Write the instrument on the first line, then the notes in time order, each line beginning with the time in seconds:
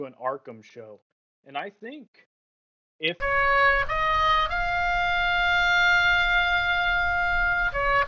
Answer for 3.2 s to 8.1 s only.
oboe
3.20 C#5
3.88 D#5
4.49 F5
7.72 C#5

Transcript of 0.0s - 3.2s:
an Arkham show, and I think if